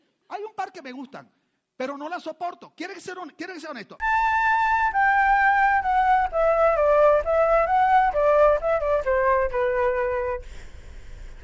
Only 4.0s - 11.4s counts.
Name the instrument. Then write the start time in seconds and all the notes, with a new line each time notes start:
flute
4.00 A5
4.92 G5
5.82 F#5
6.32 E5
6.76 D5
7.25 E5
7.66 F#5
8.13 D5
8.61 E5
8.79 D5
9.04 C5
9.50 B4